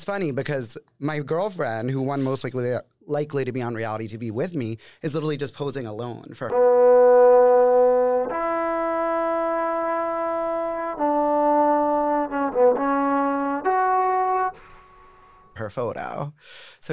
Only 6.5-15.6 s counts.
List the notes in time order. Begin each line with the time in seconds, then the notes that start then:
6.50 B3
8.30 E4
10.97 D4
12.30 C#4
12.53 B3
12.76 C#4
13.64 F#4